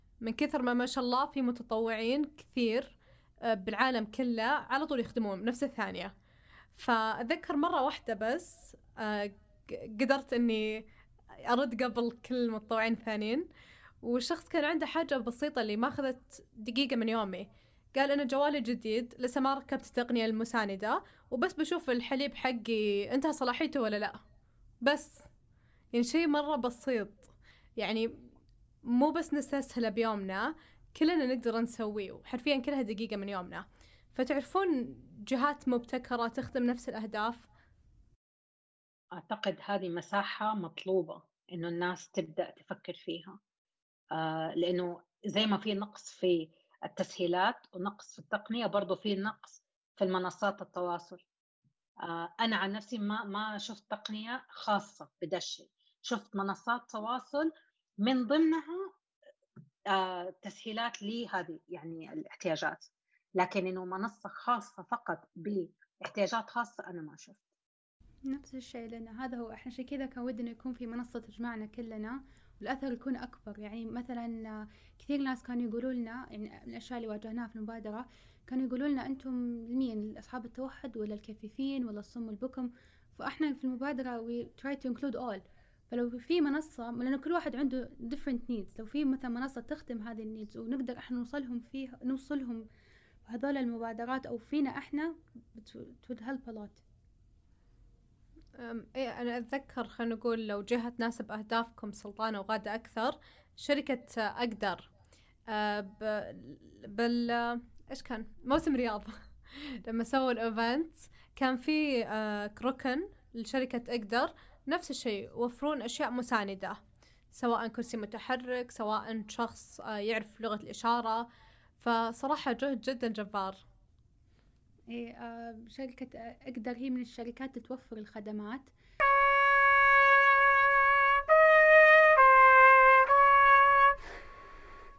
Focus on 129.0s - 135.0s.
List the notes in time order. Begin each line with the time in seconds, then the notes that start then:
129.00 C#5
131.28 D#5
132.17 C5
133.07 C#5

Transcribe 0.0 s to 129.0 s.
من كثر ما ما شاء الله في متطوعين كثير آه، بالعالم كله على طول يخدمون بنفس الثانية. فأتذكر مرة واحدة بس آه، قدرت إني أرد قبل كل المتطوعين الثانيين والشخص كان عنده حاجة بسيطة اللي ما أخذت دقيقة من يومي. قال أنا جوالي جديد لسه ما ركبت التقنية المساندة وبس بشوف الحليب حقي انتهى صلاحيته ولا لا. بس يعني شيء مرة بسيط. يعني مو بس نستسهله بيومنا كلنا نقدر نسويه حرفيا كلها دقيقة من يومنا. فتعرفون جهات مبتكرة تخدم نفس الأهداف؟ أعتقد هذه مساحة مطلوبة إنه الناس تبدأ تفكر فيها. آه لأنه زي ما في نقص في التسهيلات ونقص في التقنية برضو في نقص في المنصات التواصل. آه أنا عن نفسي ما ما شفت تقنية خاصة بدا الشيء شفت منصات تواصل من ضمنها آه تسهيلات لهذه يعني الاحتياجات. لكن إنه منصة خاصة فقط باحتياجات خاصة أنا ما شفت. نفس الشيء لنا هذا هو إحنا عشان كذا كان ودنا يكون في منصة تجمعنا كلنا والأثر يكون أكبر. يعني مثلا كثير ناس كانوا يقولوا لنا يعني من الأشياء اللي واجهناها في المبادرة كانوا يقولوا لنا أنتم مين أصحاب التوحد ولا الكفيفين ولا الصم والبكم؟ فإحنا في المبادرة we try to include all. فلو في منصة لأنه كل واحد عنده different needs. لو في مثلا منصة تخدم هذه النيدز ونقدر إحنا نوصلهم فيها نوصلهم هذول المبادرات أو فينا إحنا it would help a lot. إيه أنا أتذكر خلينا نقول لو جهة تناسب اهدافكم سلطانة وغادة أكثر شركة أقدر. أه بال إيش كان؟ موسم رياض. لما سووا الإيفنت كان في أه ركن لشركة أقدر. نفس الشيء يوفرون أشياء مساندة سواء كرسي متحرك سواء شخص أه يعرف لغة الإشارة. فصراحة جهد جدا جبار. إيه آه شركة أقدر هي من الشركات توفر الخدمات